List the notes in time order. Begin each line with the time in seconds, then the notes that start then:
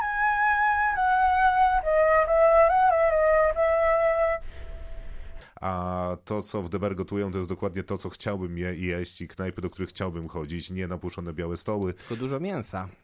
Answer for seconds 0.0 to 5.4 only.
0.00 G#5
0.95 F#5
1.82 D#5
2.26 E5
2.69 F#5
2.90 E5
3.10 D#5
3.55 E5